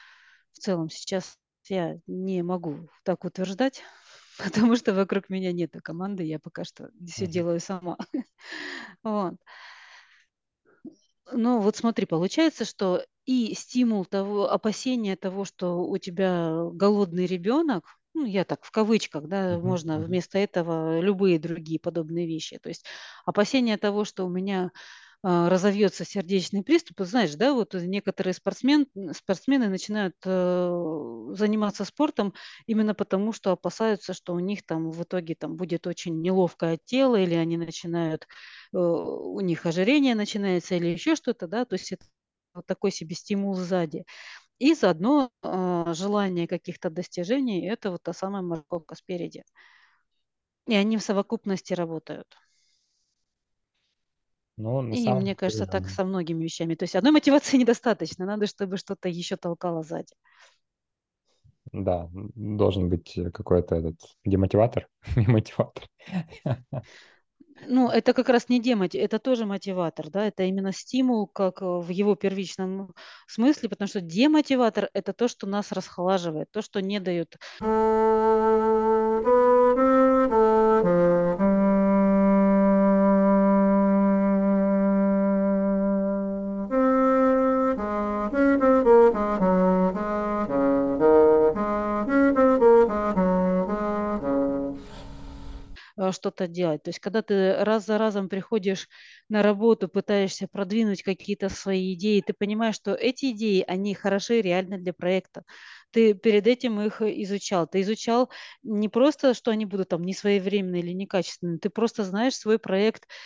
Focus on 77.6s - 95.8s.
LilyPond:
\new Staff \with { instrumentName = "bassoon" } { \time 4/4 \tempo 4 = 112 a2. b4 | c'4 a4 f4 g4~ | g1~ | g1~ |
g4 c'2 gis4 | cis'8 c'8 ais8 gis8 fis4 gis4 | cis4 dis4 gis4 cis'8 c'8 | ais8 gis8 fis4 gis4 cis4 | }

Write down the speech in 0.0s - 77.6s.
в целом. Сейчас я не могу так утверждать, потому что вокруг меня нет команды, я пока что все делаю сама. Вот. Ну, вот смотри, получается, что и стимул того, опасения того, что у тебя голодный ребенок, ну, я так в кавычках, да, Мгм. можно вместо этого любые другие подобные вещи. То есть опасения того, что у меня а, разовьется сердечный приступ. И Знаешь, да, вот некоторые спортсмен, спортсмены начинают э, заниматься спортом именно потому, что опасаются, что у них там в итоге там будет очень неловкое тело, или они начинают, э, у них ожирение начинается, или еще что-то, да, то есть это вот такой себе стимул сзади. И заодно а, желание каких-то достижений– это вот та самая морковка спереди. И они в совокупности работают. Ну, на И самом мне кажется, так со многими вещами. То есть одной мотивации недостаточно, надо, чтобы что-то еще толкало сзади. Да, должен быть какой-то этот демотиватор, мотиватор. Ну, это как раз не демоти, это тоже мотиватор, да, это именно стимул, как э, в его первичном смысле, потому что демотиватор– это то, что нас расхолаживает, то, что не дает